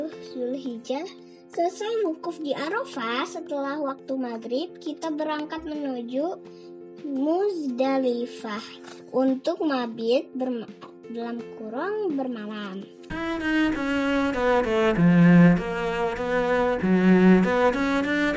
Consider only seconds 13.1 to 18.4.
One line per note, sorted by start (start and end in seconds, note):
13.10 13.40 E4
13.40 13.71 D#4
13.75 14.34 C#4
14.34 14.64 B3
14.64 14.95 A3
14.96 15.57 F3
15.57 16.16 A#3
16.16 16.78 B3
16.82 17.44 F#3
17.44 17.73 B3
17.73 18.04 C#4
18.04 18.35 D4